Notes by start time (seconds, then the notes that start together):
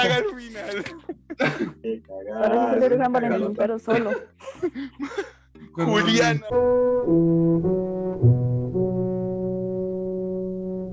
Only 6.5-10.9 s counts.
6.51 B3
7.06 E3
7.63 F#3
8.21 B2
8.73 F#3